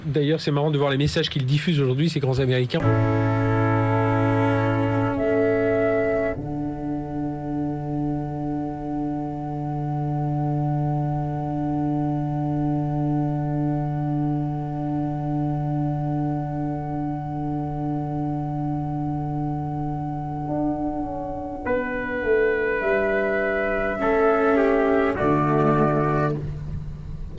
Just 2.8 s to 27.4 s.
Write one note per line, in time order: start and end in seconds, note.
2.80 5.16 A2
2.80 6.33 C#4
2.80 5.15 E4
2.80 5.16 A4
5.15 6.34 A3
5.15 21.62 A4
5.15 6.34 E5
6.34 20.48 D3
6.34 23.99 D4
6.34 22.80 F#5
20.48 21.02 D4
21.02 21.60 C#4
21.65 22.22 B3
21.65 24.00 B4
22.22 22.81 A3
22.80 23.98 G3
22.80 25.15 E5
23.99 25.17 A3
23.99 25.16 C#4
23.99 24.56 A4
24.56 25.15 G4
25.15 26.38 D3
25.15 26.34 A3
25.15 26.33 F#4
25.15 26.34 D5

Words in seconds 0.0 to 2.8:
D'ailleurs, c'est marrant de voir les messages qu'ils diffusent aujourd'hui, ces grands américains.